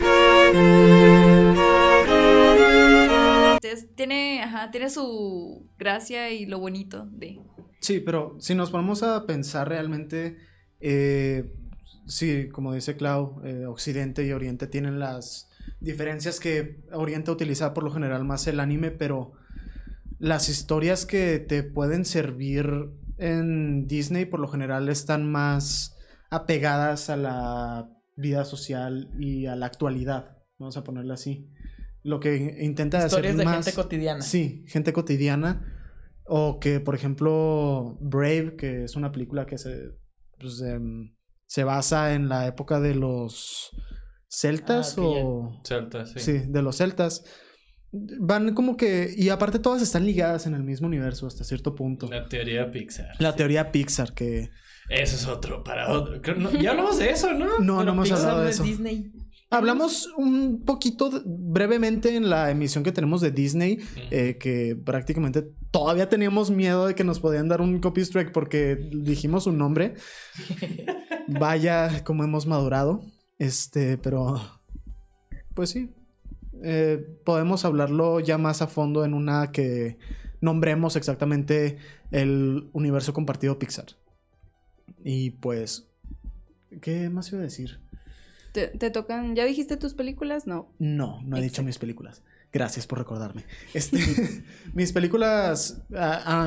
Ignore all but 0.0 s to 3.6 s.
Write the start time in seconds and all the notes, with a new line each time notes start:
0.00 A#3 F4 A#4 C#5
0.51 F3 A4 C5
1.54 A#3 A#4 C#5
2.04 C4 D#4 G#4 D#5
2.55 C#4 F5
3.07 A#3 A#4 D#5